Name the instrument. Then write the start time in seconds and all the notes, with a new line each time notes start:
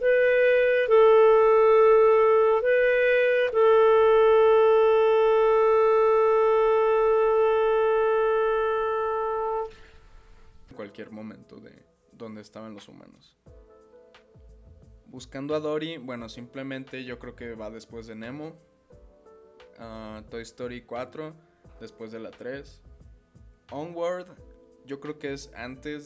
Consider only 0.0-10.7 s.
clarinet
0.00 B4
0.88 A4
2.61 B4
3.52 A4